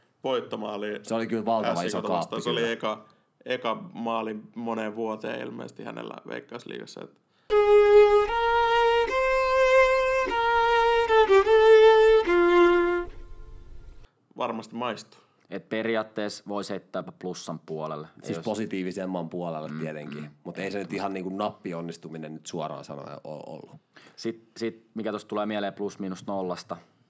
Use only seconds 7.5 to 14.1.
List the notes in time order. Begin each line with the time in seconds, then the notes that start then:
7.50 G#4
8.28 A#4
9.09 C5
10.29 A#4
11.07 A4
11.28 G4
11.45 A4
12.26 F4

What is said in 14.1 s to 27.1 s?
varmasti maistuu. Et periaatteessa voisi heittää plussan puolelle. Siis jos- positiivisemman puolelle mm, tietenkin, mm, mutta ei se nyt ihan niin kuin nappionnistuminen nyt suoraan sanoen ole ollut. Sitten sit, mikä tuosta tulee mieleen plus miinus nollasta,